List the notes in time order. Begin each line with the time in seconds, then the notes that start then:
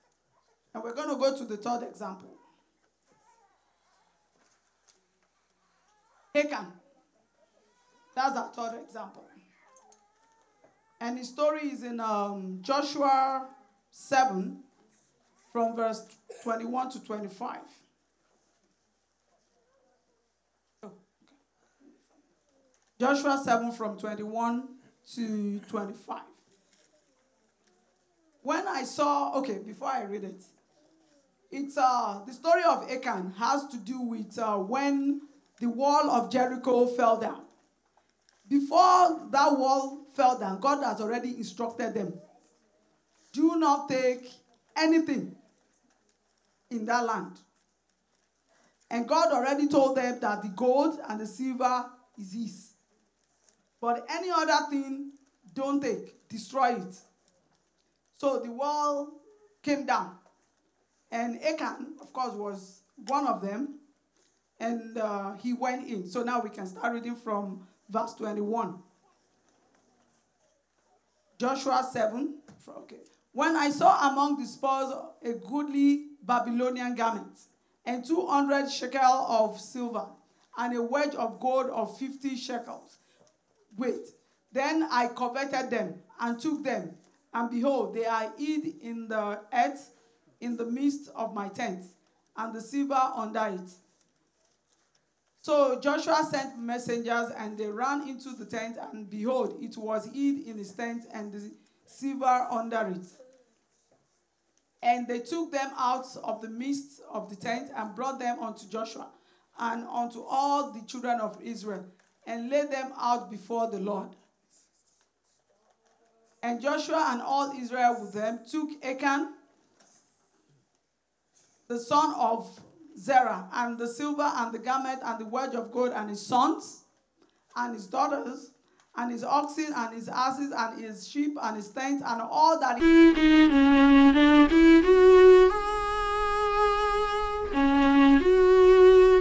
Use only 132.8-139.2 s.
132.80 E4
133.16 D#4
133.49 C#4
134.13 D4
134.50 E4
134.83 F#4
135.49 G#4
137.53 C#4
138.20 F#4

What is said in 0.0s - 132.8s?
And we're going to go to the third example. Achan. That's our third example. And his story is in um, Joshua 7, from verse 21 to 25. Joshua 7 from 21 to 25. When I saw, okay, before I read it, it's uh, the story of Achan has to do with uh, when the wall of Jericho fell down. Before that wall fell down, God has already instructed them do not take anything in that land. And God already told them that the gold and the silver is His. But any other thing, don't take, destroy it. So the wall came down. And Achan, of course, was one of them. And uh, he went in. So now we can start reading from verse 21. Joshua 7. Okay. When I saw among the spoils a goodly Babylonian garment, and 200 shekel of silver, and a wedge of gold of 50 shekels. Wait, then I coveted them and took them, and behold, they are hid in the earth in the midst of my tent, and the silver under it. So Joshua sent messengers, and they ran into the tent, and behold, it was hid in his tent, and the silver under it. And they took them out of the midst of the tent and brought them unto Joshua and unto all the children of Israel and laid them out before the Lord. And Joshua and all Israel with them took Achan, the son of Zerah, and the silver and the garment and the wedge of gold and his sons and his daughters and his oxen and his asses and his sheep and his tents and all that